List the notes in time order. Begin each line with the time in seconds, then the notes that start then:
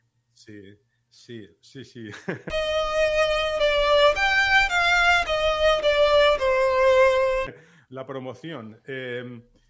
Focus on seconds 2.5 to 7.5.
2.50 D#5
3.59 D5
4.15 G5
4.69 F5
5.26 D#5
5.82 D5
6.38 C5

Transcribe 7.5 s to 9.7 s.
la promoción. Eh,